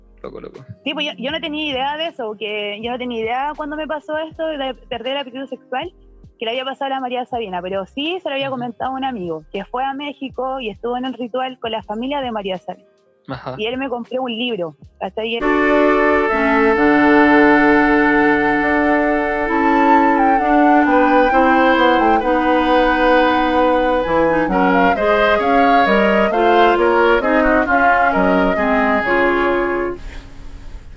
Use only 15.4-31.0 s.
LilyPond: <<
  \new Staff \with { instrumentName = "flute" } { \time 4/4 \tempo 4 = 132 d''2 e''4 fis''4~ | fis''1~ | fis''4 a''4. g''8 fis''4 | g''2 fis''8 g''8 fis''4~ |
fis''2. gis''4 | fis''8 f''8 dis''4 f''4 dis''4 | f''4 cis''4 dis''4 f''4 | dis''2 cis''2 | }
  \new Staff \with { instrumentName = "oboe" } { \time 4/4 a'1~ | a'1~ | a'1 | b'4 c''2 b'4~ |
b'1 | ais'4 c''4 cis''2 | c''4 ais'4 gis'8 fis'8 f'4 | ais'4 gis'2. | }
  \new Staff \with { instrumentName = "clarinet" } { \time 4/4 fis'2 cis'4 d'4~ | d'1~ | d'4 e'2 d'4~ | d'4 e'2 dis'4~ |
dis'2. e'8 dis'8 | cis'4 gis'2 ais'4 | f'2 dis'4 cis'4~ | cis'4 c'4 f'2 | }
  \new Staff \with { instrumentName = "bassoon" } { \time 4/4 d'2 a4 d4~ | d2. d'4~ | d'4 cis'2 d'4 | b4 c'4 b8 a8 b4~ |
b2. e4 | fis4 gis4 cis'4 g4 | a4 ais4 c'4 cis'4 | fis4 gis4 cis2 | }
>>